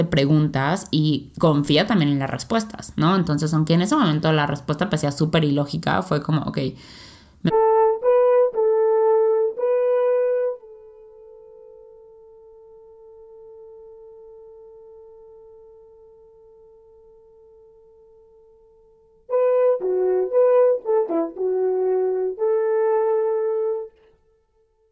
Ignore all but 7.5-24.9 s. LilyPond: \new Staff \with { instrumentName = "horn" } { \time 4/4 \tempo 4 = 117 a'4 b'4 a'2 | b'2 a'2~ | a'1~ | a'1~ |
a'1~ | a'2. b'4 | fis'4 b'4 a'8 e'8 fis'4~ | fis'4 a'2. | }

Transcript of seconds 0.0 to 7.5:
preguntas y confía también en las respuestas, ¿no? Entonces, aunque en ese momento la respuesta parecía súper ilógica, fue como, ok, me